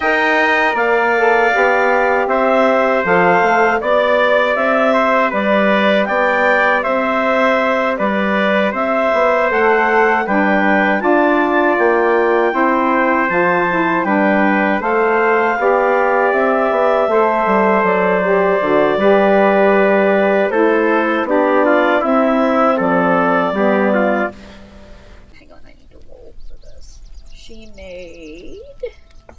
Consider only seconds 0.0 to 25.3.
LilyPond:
<<
  \new Staff \with { instrumentName = "clarinet" } { \time 4/4 \tempo 4 = 79 g''4 f''2 e''4 | f''4 d''4 e''4 d''4 | g''4 e''4. d''4 e''8~ | e''8 fis''4 g''4 a''4 g''8~ |
g''4. a''4 g''4 f''8~ | f''4. e''2 d''8~ | d''2. c''4 | d''4 e''4 d''2 | }
  \new Staff \with { instrumentName = "trumpet" } { \time 4/4 dis''4 d''2 c''4~ | c''4 d''4. c''8 b'4 | d''4 c''4. b'4 c''8~ | c''4. b'4 d''4.~ |
d''8 c''2 b'4 c''8~ | c''8 d''2 c''4.~ | c''4 b'2 a'4 | g'8 f'8 e'4 a'4 g'8 f'8 | }
  \new Staff \with { instrumentName = "saxophone" } { \time 4/4 ais'4. a'8 g'2 | a'4 g'2.~ | g'1~ | g'8 a'4 d'4 f'4.~ |
f'8 e'4 f'8 e'8 d'4 a'8~ | a'8 g'2 a'4. | g'8 fis'8 g'2 e'4 | d'4 c'2 b4 | }
  \new Staff \with { instrumentName = "bassoon" } { \time 4/4 dis'4 ais4 b4 c'4 | f8 a8 b4 c'4 g4 | b4 c'4. g4 c'8 | b8 a4 g4 d'4 ais8~ |
ais8 c'4 f4 g4 a8~ | a8 b4 c'8 b8 a8 g8 fis8~ | fis8 d8 g2 a4 | b4 c'4 f4 g4 | }
>>